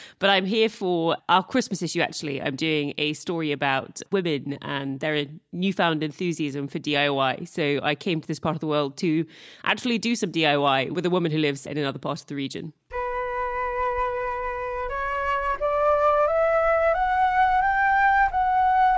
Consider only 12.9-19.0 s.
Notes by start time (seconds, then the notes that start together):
12.91 B4
14.89 C#5
15.60 D5
16.27 E5
16.94 F#5
17.61 G5
18.31 F#5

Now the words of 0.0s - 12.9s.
But I'm here for our Christmas issue, actually. I'm doing a story about women and their newfound enthusiasm for DIY. So I came to this part of the world to actually do some DIY with a woman who lives in another part of the region.